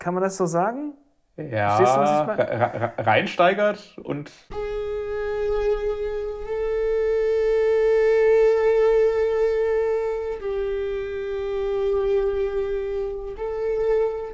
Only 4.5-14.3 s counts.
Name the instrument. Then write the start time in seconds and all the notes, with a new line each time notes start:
viola
4.51 G#4
6.46 A4
10.40 G4
13.37 A4